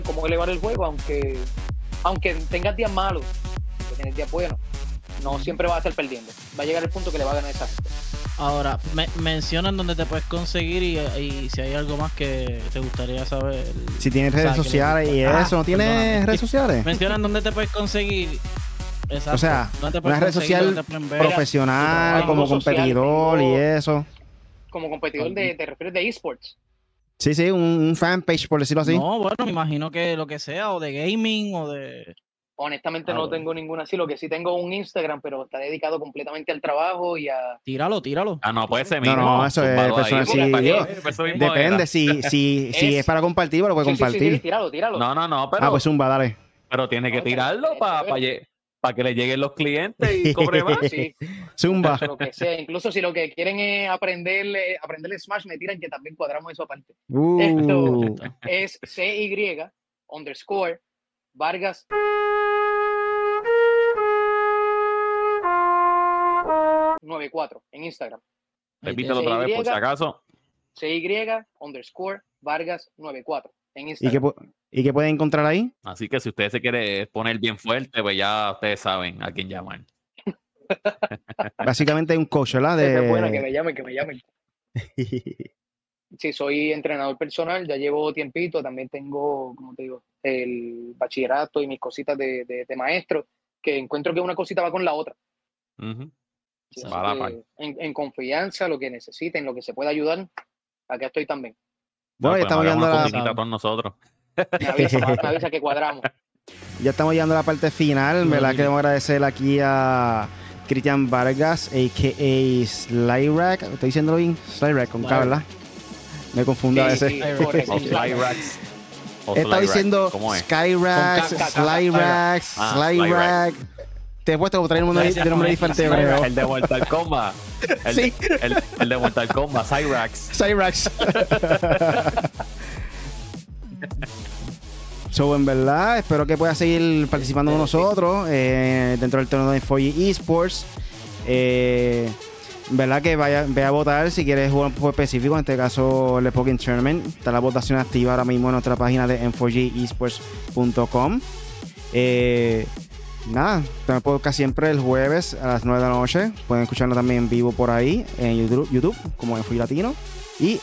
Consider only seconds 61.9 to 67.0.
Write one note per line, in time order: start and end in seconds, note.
61.91 63.43 G#4
63.43 63.94 A#4
63.95 65.42 G#4
65.42 66.44 F4
66.47 66.98 D#4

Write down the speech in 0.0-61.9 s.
cómo elevar el juego, aunque, aunque tengas días malos, que tienes días buenos, no siempre vas a estar perdiendo. Va a llegar el punto que le va a ganar esa gente. Ahora, me- mencionan dónde te puedes conseguir y, y si hay algo más que te gustaría saber. Si tienes O sea, redes sociales y eso, ¿no Ah, tienes perdóname. redes sociales? Mencionan dónde te puedes conseguir. Exacto. O sea, ¿Dónde te una red social? Profesional, como social, competidor tengo- y eso. Como competidor de, te refieres de esports. Sí, sí, un, un fanpage, por decirlo así. No, bueno, me imagino que lo que sea, o de gaming, o de. Honestamente Ah, no bueno. tengo ninguna así, lo que sí tengo un Instagram, pero está dedicado completamente al trabajo y a, Tíralo, tíralo. Ah, no, puede ser No, mismo. no, eso es personal, sí, mismo Depende, si, si, si Es- es para compartir, lo puedes Sí, sí, sí, compartir. sí, tíralo, tíralo. No, no, no, pero, ah, pues zumba, dale. pero tiene que No, tirarlo para chévere. que le lleguen los clientes y cobre más. Sí, Zumba. lo que sea. Incluso si lo que quieren es aprender, eh, aprender Smash, me tiran que también cuadramos eso aparte. Uh, Es CY underscore Vargas